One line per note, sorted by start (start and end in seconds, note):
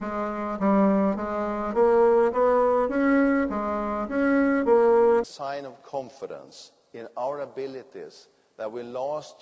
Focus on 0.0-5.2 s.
0.00 0.59 G#3
0.59 1.15 G3
1.15 1.73 G#3
1.73 2.32 A#3
2.32 2.88 B3
2.88 3.47 C#4
3.49 4.08 G#3
4.08 4.65 C#4
4.65 5.23 A#3